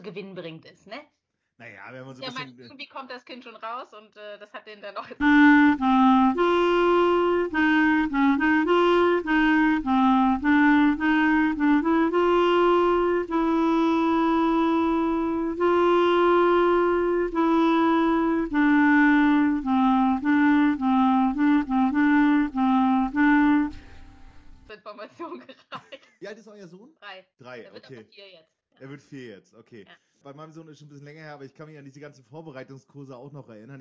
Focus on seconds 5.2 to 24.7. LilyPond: \new Staff \with { instrumentName = "clarinet" } { \time 4/4 \tempo 4 = 104 d'4 c'4 f'2 | dis'4 cis'8 dis'8 f'4 dis'4 | c'4 d'4 dis'4 d'8 e'8 | f'2 e'2~ |
e'2 f'2~ | f'4 e'2 d'4~ | d'4 c'4 d'4 c'4 | d'8 c'8 d'4 c'4 d'4 | }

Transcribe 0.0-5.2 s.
gewinnbringend ist, ne? Naja, wenn man so ein ja, bisschen... Mein, irgendwie kommt das Kind schon raus und äh, das hat denen dann auch als